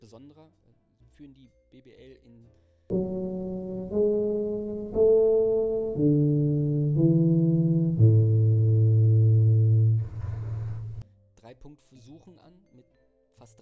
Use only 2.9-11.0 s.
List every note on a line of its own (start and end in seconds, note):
2.90 3.90 F#3
3.90 4.92 G#3
4.94 5.96 A3
5.96 6.95 D3
6.95 7.97 E3
7.98 10.01 A2